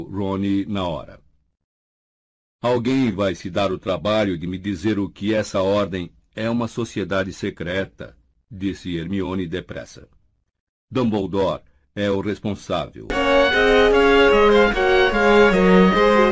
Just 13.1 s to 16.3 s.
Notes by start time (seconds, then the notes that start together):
13.10 A#3 C#4 C#5 F#5
13.50 C4 G#4 D#5
13.91 C#4 C#5 F5
14.31 G#3 D#5
14.49 C5 F5
14.73 A#3 F#4 C#5 F#5
15.11 G#3 G#4 F5
15.51 F#3 A#4 D#5
15.93 G#3 G#4 C5
16.15 F#4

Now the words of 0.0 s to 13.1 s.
Rony na hora. Alguém vai se dar o trabalho de me dizer o que essa ordem é uma sociedade secreta, disse Hermione depressa. Dumbledore é o responsável,